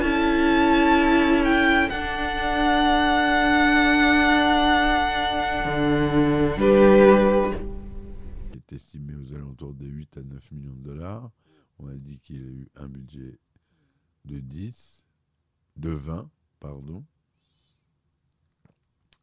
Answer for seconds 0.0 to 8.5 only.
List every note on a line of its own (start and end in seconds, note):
0.00 1.89 C#4
0.00 1.90 E4
0.00 6.59 A4
0.00 1.41 A5
1.44 1.89 G5
1.89 5.64 D4
1.89 7.53 D4
1.89 6.58 F#5
5.64 6.57 D3
6.57 7.51 G3
6.57 7.54 G4
6.57 7.53 B4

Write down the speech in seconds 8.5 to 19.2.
est estimé aux alentours de 8 à 9 millions de dollars. On a dit qu'il a eu un budget de 10, de 20, pardon.